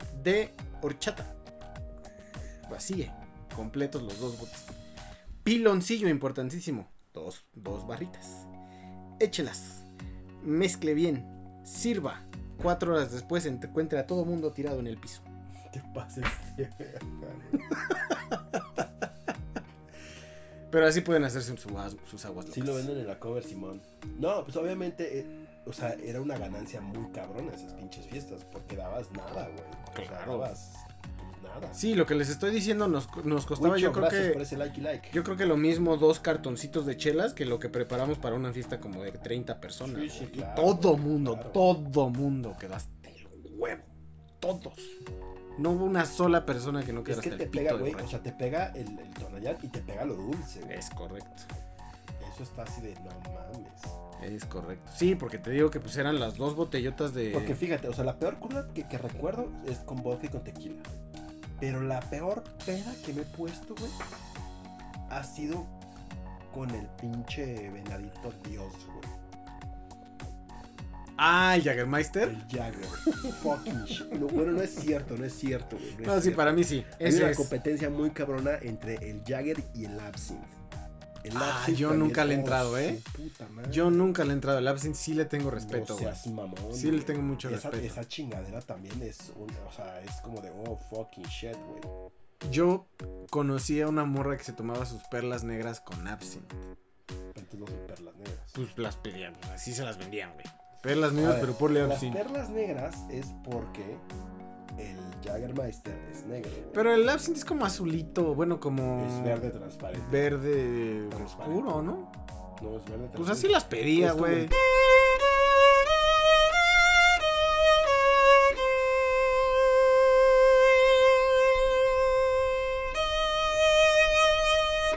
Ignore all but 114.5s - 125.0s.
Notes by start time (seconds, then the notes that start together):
114.51 C5
115.19 C#5
115.85 D#5
116.52 F5
117.20 D#5
117.86 C#5
118.56 C5
122.94 D#5